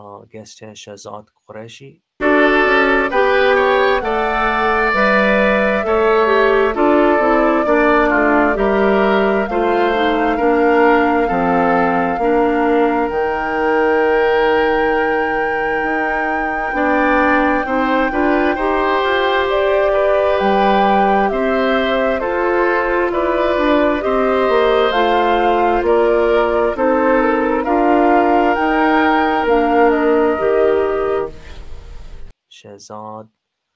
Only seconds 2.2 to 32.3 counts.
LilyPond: <<
  \new Staff \with { instrumentName = "flute" } { \time 4/4 \tempo 4 = 66 d''4 g''4 fis''4 e''4~ | e''4 d''2 e''4 | f''1 | g''1~ |
g''2. d''4 | g''4 e''4 c''4 d''4 | dis''4 f''4 d''4 c''8 ais'8 | f''4 g''4 f''8 dis''4. | }
  \new Staff \with { instrumentName = "oboe" } { \time 4/4 a'4 b'8 cis''8 d''2 | cis''4 a'4 d''8 f'8 ais'4 | c''4 ais'4 a'4 ais'4~ | ais'1 |
d''4 c''8 b'8 c''4. b'8~ | b'4 c''4 a'4 b'4 | c''2 ais'4 a'4 | ais'1 | }
  \new Staff \with { instrumentName = "clarinet" } { \time 4/4 fis'4 g'4 a'4 b'4 | a'8 g'8 f'8 e'8 d'4 g'4 | f'8 dis'8 d'4 c'4 d'4 | dis'1 |
d'4 dis'8 f'8 g'2~ | g'2 f'2 | g'4 f'2 dis'4 | f'4 dis'4 d'4 g'4 | }
  \new Staff \with { instrumentName = "bassoon" } { \time 4/4 d'8 cis'8 b4 a4 g4 | a4 d'8 c'8 ais8 a8 g4 | a4 ais4 f4 ais4 | dis2. dis'4 |
b4 c'8 d'8 dis'8 f'8 g'4 | g4 c'4 f'4 e'8 d'8 | c'8 ais8 a4 ais4 c'4 | d'4 dis'4 ais4 dis4 | }
>>